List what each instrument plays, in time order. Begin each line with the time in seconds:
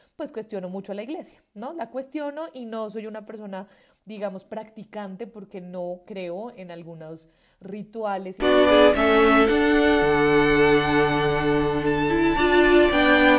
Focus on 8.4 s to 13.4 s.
8.40 cello B3, viola D4, violin F#4 D5
8.69 violin G#4
8.94 cello A3, viola C#4, violin A4 E5
9.47 viola D4, cello D4, violin F#5
10.01 cello D3
11.85 violin A5
12.09 viola E4
12.35 cello D4, viola F4, violin D5
12.91 cello B3, viola D4, violin G5